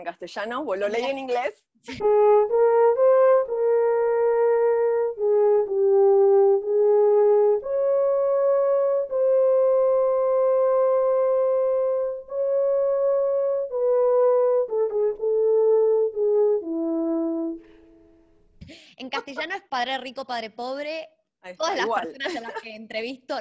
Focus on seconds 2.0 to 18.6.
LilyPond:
\new Staff \with { instrumentName = "horn" } { \time 4/4 \tempo 4 = 123 gis'4 ais'4 c''4 ais'4~ | ais'2~ ais'8 gis'4 g'8~ | g'4. gis'2 cis''8~ | cis''2~ cis''8 c''4.~ |
c''1~ | c''4 cis''2. | b'2 a'8 gis'8 a'4~ | a'4 gis'4 e'2 | }